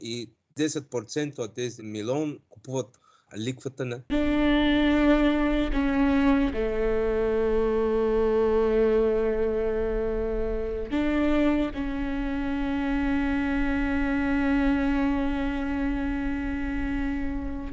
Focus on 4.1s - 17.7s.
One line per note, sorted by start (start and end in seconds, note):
4.10 5.70 D4
5.72 6.52 C#4
6.53 10.91 A3
10.91 11.71 D4
11.74 17.72 C#4